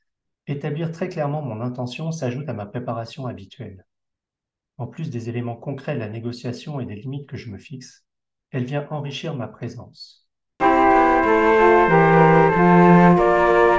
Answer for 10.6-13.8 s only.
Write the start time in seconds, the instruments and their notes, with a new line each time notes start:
10.60 cello C4, saxophone E4, flute G4, trumpet C5
10.91 cello B3
11.24 cello A3, flute A4
11.57 saxophone F4
11.87 cello E3, saxophone G4, flute A#4
12.49 saxophone F4, flute A4
12.55 cello F3
13.16 cello A#3, flute A#4, trumpet D5